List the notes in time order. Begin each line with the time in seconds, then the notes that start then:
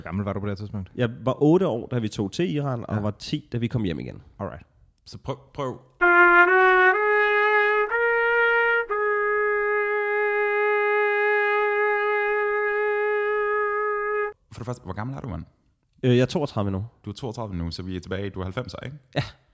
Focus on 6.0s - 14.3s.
6.01 F4
6.46 F#4
6.93 G#4
7.90 A#4
8.89 G#4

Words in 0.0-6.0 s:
gammel var du på det tidspunkt? Jeg var 8 år, da vi tog til Iran, og var 10, da vi kom hjem igen. Alright. Så prøv, prøv,